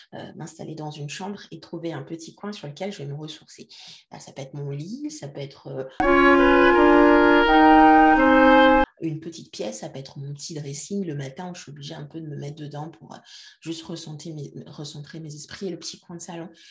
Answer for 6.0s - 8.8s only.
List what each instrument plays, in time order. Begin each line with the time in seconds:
6.00 bassoon C#4, clarinet F4, oboe C#5, flute G#5
6.38 oboe B4
6.73 bassoon D4, oboe A#4
7.45 bassoon D#4, clarinet D#4, flute G5
8.15 bassoon C4, oboe C5, flute G#5